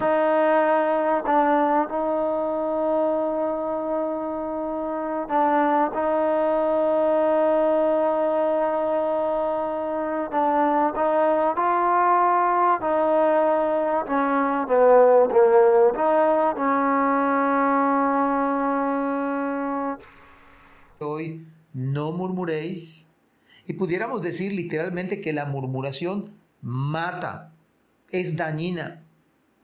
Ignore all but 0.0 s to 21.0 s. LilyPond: \new Staff \with { instrumentName = "trombone" } { \time 4/4 \tempo 4 = 96 dis'2 d'4 dis'4~ | dis'1~ | dis'8 d'4 dis'2~ dis'8~ | dis'1~ |
dis'8 d'4 dis'4 f'4.~ | f'8 dis'2 cis'4 b8~ | b8 ais4 dis'4 cis'4.~ | cis'1 | }